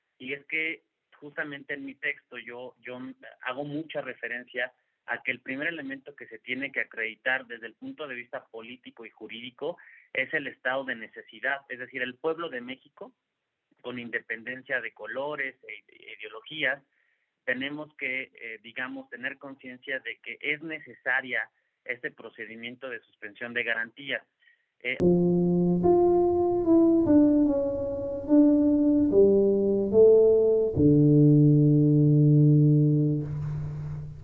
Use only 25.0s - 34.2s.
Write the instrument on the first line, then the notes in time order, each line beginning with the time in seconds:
tuba
25.00 F3
25.83 F4
26.64 E4
27.05 D4
27.45 C#4
28.28 D4
29.11 G3
29.91 A3
30.76 D3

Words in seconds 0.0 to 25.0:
y es que justamente en mi texto yo, yo hago mucha referencia a que el primer elemento que se tiene que acreditar desde el punto de vista político y jurídico es el estado de necesidad, es decir, el pueblo de México, con independencia de colores e ideologías, tenemos que, eh, digamos, tener conciencia de que es necesaria este procedimiento de suspensión de garantías. Eh,